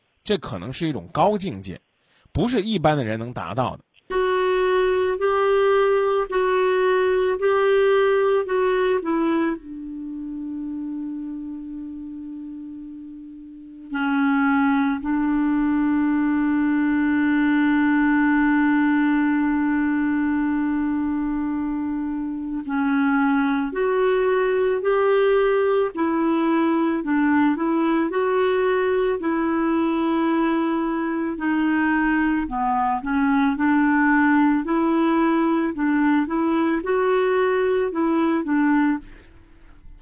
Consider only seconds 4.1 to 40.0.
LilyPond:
\new Staff \with { instrumentName = "clarinet" } { \time 4/4 \tempo 4 = 55 fis'4 g'4 fis'4 g'4 | fis'8 e'8 d'2.~ | d'4 cis'4 d'2~ | d'1~ |
d'4 cis'4 fis'4 g'4 | e'4 d'8 e'8 fis'4 e'4~ | e'4 dis'4 b8 cis'8 d'4 | e'4 d'8 e'8 fis'4 e'8 d'8 | }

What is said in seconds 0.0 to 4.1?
这可能是一种高境界，不是一般的人能达到的。